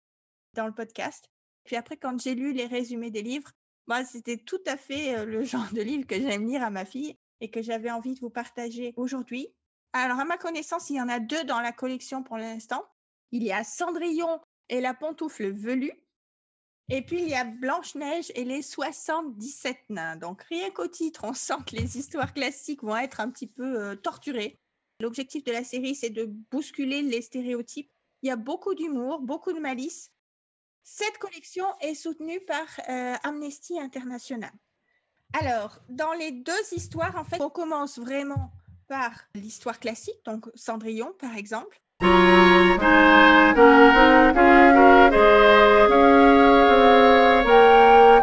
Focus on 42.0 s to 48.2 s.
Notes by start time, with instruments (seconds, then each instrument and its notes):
42.00 bassoon F#3, clarinet F4, oboe C#5, flute A#5
42.76 bassoon G#3, clarinet D#4, oboe C5, flute G#5
43.54 bassoon A#3, clarinet C#4, oboe A#4, flute F#5
43.94 bassoon C4, clarinet D#4
44.34 bassoon C#4, clarinet F4, oboe G#4, flute F5
44.72 clarinet F#4, oboe A#4
45.09 bassoon G#3, clarinet G#4, oboe C5, flute D#5
45.87 bassoon C#4, oboe C#5, flute F5
46.68 bassoon C4
47.43 bassoon A#3, clarinet A#4, flute G5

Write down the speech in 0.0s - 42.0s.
dans le podcast. Puis après, quand j'ai lu les résumés des livres, moi, c'était tout à fait euh, le genre de livre que j'aime lire à ma fille et que j'avais envie de vous partager aujourd'hui. Alors, à ma connaissance, il y en a deux dans la collection pour l'instant. Il y a Cendrillon et la pantoufle velue et puis, il y a Blanche-Neige et les 77 nains. Donc, rien qu'au titre, on sent que les histoires classiques vont être un petit peu euh, torturées. L'objectif de la série, c'est de bousculer les stéréotypes. Il y a beaucoup d'humour, beaucoup de malice. Cette collection est soutenue par euh, Amnesty International. Alors, dans les deux histoires, en fait, on commence vraiment par l'histoire classique, donc Cendrillon, par exemple.